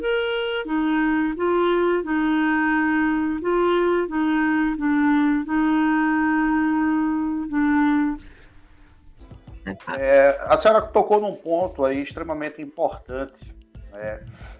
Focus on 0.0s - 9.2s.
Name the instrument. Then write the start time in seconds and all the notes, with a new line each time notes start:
clarinet
0.00 A#4
0.65 D#4
1.36 F4
2.03 D#4
3.41 F4
4.07 D#4
4.77 D4
5.45 D#4
7.48 D4